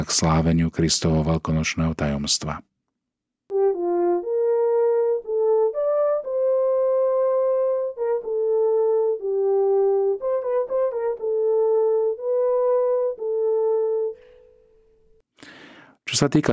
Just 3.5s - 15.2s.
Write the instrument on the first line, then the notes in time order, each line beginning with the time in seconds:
horn
3.50 G4
3.73 F4
4.23 A#4
5.24 A4
5.73 D5
6.24 C5
7.96 A#4
8.23 A4
9.20 G4
10.20 C5
10.42 B4
10.69 C5
10.92 A#4
11.19 A4
12.18 B4
13.18 A4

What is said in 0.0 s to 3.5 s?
k sláveniu Kristovho veľkonočného tajomstva.